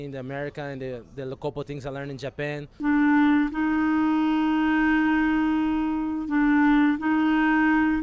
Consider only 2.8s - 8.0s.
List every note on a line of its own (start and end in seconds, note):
2.80 3.50 D4
3.51 6.28 D#4
6.28 6.97 D4
6.98 8.03 D#4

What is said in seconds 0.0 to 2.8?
in America and the, the couple things I learned in Japan.